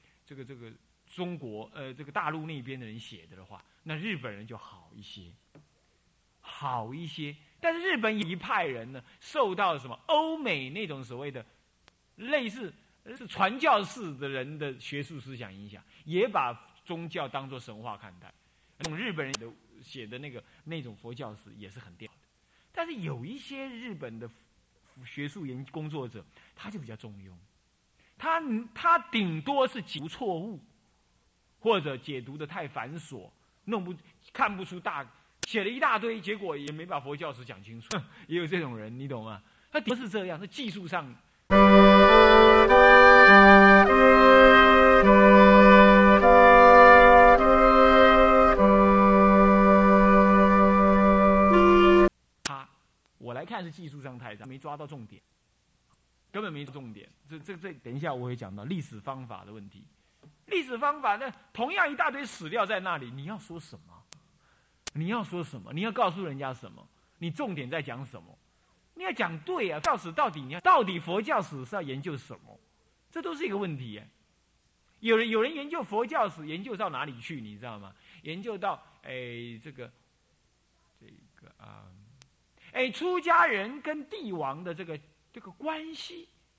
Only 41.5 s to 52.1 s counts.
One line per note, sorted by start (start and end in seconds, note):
41.50 42.07 G3
41.50 51.50 G4
41.50 42.68 B4
41.50 42.68 D5
42.07 42.66 A3
42.67 43.25 B3
42.67 43.86 D5
42.67 43.85 G5
43.26 43.85 G3
43.85 45.02 C4
43.85 45.04 C5
43.85 45.02 D#5
45.02 46.19 G3
45.02 46.20 B4
45.02 46.20 D5
46.19 47.36 B3
46.19 47.38 D5
46.19 47.37 F5
47.36 48.54 C4
47.36 48.56 C5
47.36 48.55 D#5
48.56 52.08 G3
48.56 52.08 B4
48.56 52.08 D5
51.50 52.08 F4